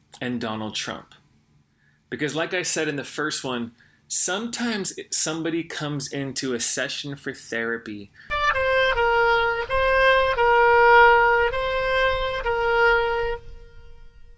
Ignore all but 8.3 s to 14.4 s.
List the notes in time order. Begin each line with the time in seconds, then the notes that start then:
8.30 D5
8.53 C5
8.95 A#4
9.68 C5
10.36 A#4
11.51 C5
12.44 A#4